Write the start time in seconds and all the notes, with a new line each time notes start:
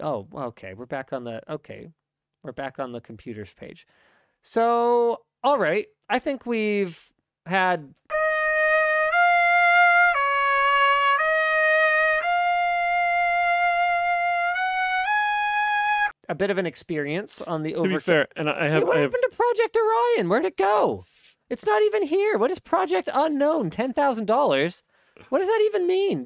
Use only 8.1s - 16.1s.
8.10 D#5
9.11 F5
10.14 C#5
11.18 D#5
12.21 F5
14.54 F#5
15.05 G#5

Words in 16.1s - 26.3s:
a bit of an experience on the over. To be fair, and I have, Wait, what I have happened to Project Orion? Where'd it go? It's not even here. What is Project Unknown? Ten thousand dollars. What does that even mean?